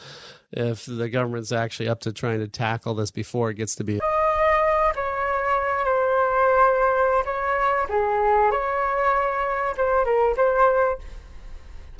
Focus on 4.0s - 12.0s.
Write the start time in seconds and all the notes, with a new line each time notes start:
4.00 D#5
4.95 C#5
5.84 C5
7.25 C#5
7.89 G#4
8.51 C#5
9.77 C5
10.04 A#4
10.36 C5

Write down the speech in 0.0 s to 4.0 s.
if the government's actually up to trying to tackle this before it gets to be